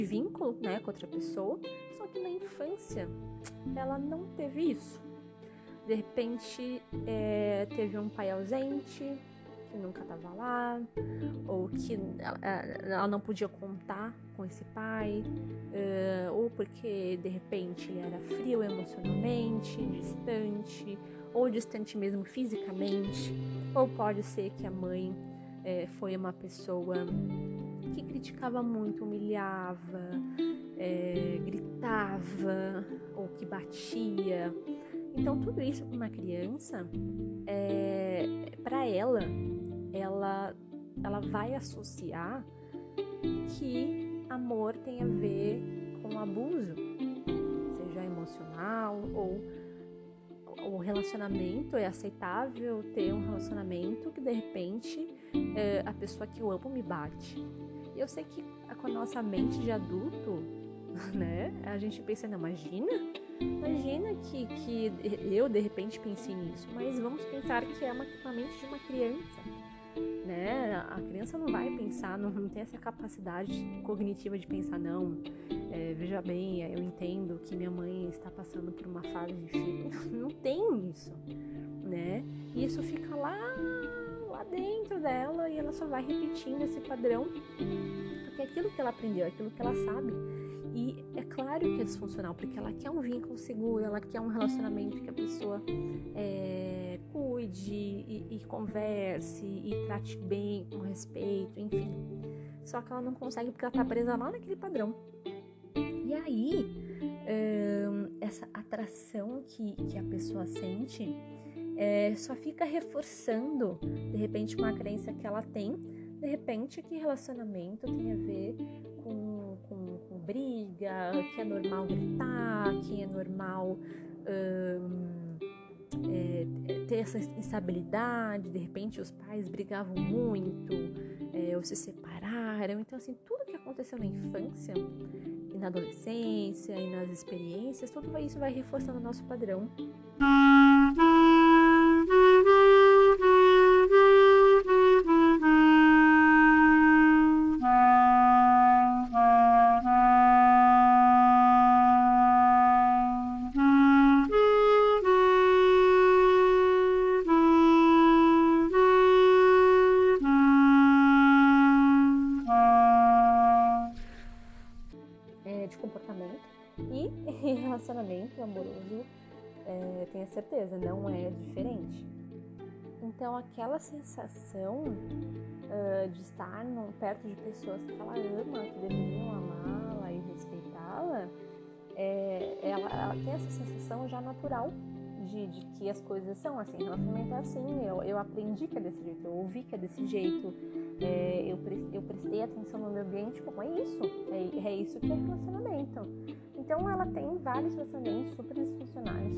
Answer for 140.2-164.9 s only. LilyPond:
\new Staff \with { instrumentName = "clarinet" } { \time 4/4 \tempo 4 = 81 cis'4 e'4. fis'8 g'4 | fis'4 g'4 fis'8 e'8 dis'4~ | dis'2 b2 | ais4 b2.~ |
b2 cis'4 gis'4 | fis'2. e'4~ | e'4 fis'2 cis'4~ | cis'2 ais2 | }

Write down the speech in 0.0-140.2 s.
vínculo né, com outra pessoa, só que na infância ela não teve isso. De repente é, teve um pai ausente, que nunca estava lá, ou que ela, ela, não podia contar com esse pai, uh, ou porque de repente ele era frio emocionalmente, distante, ou distante mesmo fisicamente, ou pode ser que a mãe é, foi uma pessoa que criticava muito, humilhava, é, gritava ou que batia. Então tudo isso para uma criança, é, para ela, ela, ela vai associar que amor tem a ver com abuso, seja emocional ou o relacionamento. É aceitável ter um relacionamento que de repente é, a pessoa que eu amo me bate. E eu sei que com a nossa mente de adulto, né, a gente pensa, não, imagina, imagina que, que eu de repente pensei nisso, mas vamos pensar que é uma, uma mente de uma criança né? A criança não vai pensar, não, não tem essa capacidade cognitiva de pensar, não, é, veja bem, eu entendo que minha mãe está passando por uma fase difícil. Não tem isso, né? E isso fica lá, lá dentro dela e ela só vai repetindo esse padrão, porque é aquilo que ela aprendeu, é aquilo que ela sabe. E é claro que é disfuncional, porque ela quer um vínculo seguro, ela quer um relacionamento que a pessoa é, cuide e, e converse e trate bem, com respeito, enfim. Só que ela não consegue porque ela tá presa lá naquele padrão. E aí, essa atração que, que a pessoa sente é, só fica reforçando, de repente, uma crença que ela tem. De repente, que relacionamento tem a ver com, com briga, que é normal gritar, que é normal é, ter essa instabilidade, de repente os pais brigavam muito, é, ou se separaram. Então, assim, tudo que aconteceu na infância e na adolescência e nas experiências, tudo isso vai reforçando o nosso padrão